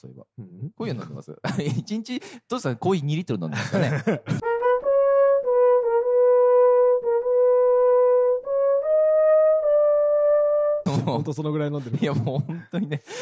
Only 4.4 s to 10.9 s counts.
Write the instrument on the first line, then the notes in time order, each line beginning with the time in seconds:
horn
4.42 A#4
4.60 B4
4.82 C#5
5.43 B4
5.83 A#4
6.01 B4
7.02 A#4
7.22 B4
8.43 C#5
8.82 D#5
9.63 D5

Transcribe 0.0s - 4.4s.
そういえば。うん？コーヒー飲んでます？一日、どうしたらコーヒー2リットル飲んでますかね？